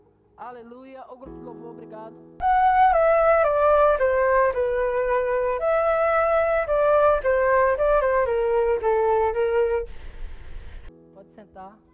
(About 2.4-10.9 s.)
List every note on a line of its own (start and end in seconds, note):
2.40 2.93 F#5
2.93 3.43 E5
3.43 3.97 D5
3.99 4.52 C5
4.53 5.59 B4
5.59 6.66 E5
6.67 7.20 D5
7.23 7.76 C5
7.77 8.01 D5
8.01 8.25 C5
8.25 8.79 A#4
8.81 9.33 A4
9.33 9.87 A#4